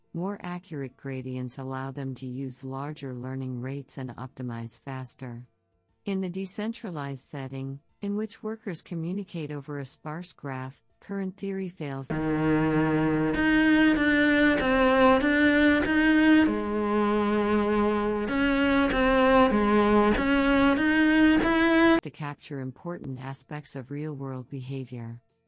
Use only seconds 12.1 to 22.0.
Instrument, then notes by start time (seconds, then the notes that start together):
cello
12.10 D#3
13.34 D#4
13.96 D4
14.60 C4
15.21 D4
15.85 D#4
16.46 G#3
18.28 C#4
18.92 C4
19.50 G#3
20.17 C#4
20.77 D#4
21.43 E4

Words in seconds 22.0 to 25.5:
to capture important aspects of real world behavior.